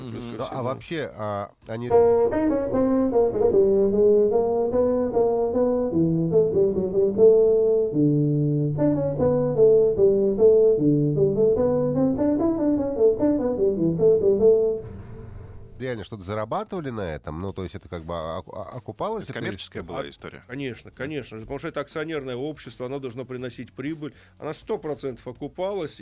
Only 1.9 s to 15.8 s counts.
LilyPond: \new Staff \with { instrumentName = "tuba" } { \time 4/4 \tempo 4 = 149 ais4 dis'8 cis'8 c'4 ais8 gis16 ais16 | g4 gis4 ais4 b4 | ais4 b4 e4 a8 g8 | fis8 g8 a2 d4~ |
d4 d'8 cis'8 b4 a4 | g4 a4 d4 g8 a8 | b4 c'8 d'8 e'8 d'8 cis'8 a8 | d'8 b8 g8 e8 a8 g8 a4 | }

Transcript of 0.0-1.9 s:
Ну, всему. а вообще, а, они